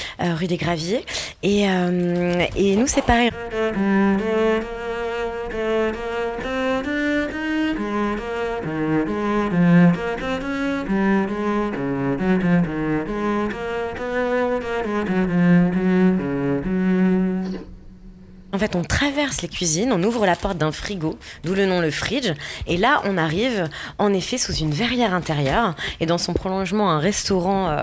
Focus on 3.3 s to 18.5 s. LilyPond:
\new Staff \with { instrumentName = "cello" } { \time 4/4 \tempo 4 = 135 ais8 a8 g4 a4 ais4~ | ais4 a4 ais4 c'4 | d'4 dis'4 gis4 ais4 | dis4 gis4 f4 ais8 c'8 |
cis'4 g4 gis4 cis4 | fis8 f8 dis4 gis4 ais4 | b4. ais8 gis8 fis8 f4 | fis4 cis4 fis2 | }